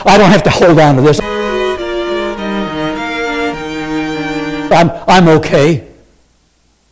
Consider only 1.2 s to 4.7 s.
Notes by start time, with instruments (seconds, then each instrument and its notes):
1.20 cello G#3, viola G#4, violin B4 D#5
1.47 viola F#4
1.76 cello A#3, viola F4, violin A#4 D5
2.08 cello G#3
2.37 cello G3, viola D#4, violin D#5
2.66 cello D#3
2.95 cello A#3, violin F5
3.25 viola D4
3.52 cello D#3, viola D#4, violin G5
4.13 viola D4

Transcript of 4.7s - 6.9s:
I'm, I'm okay.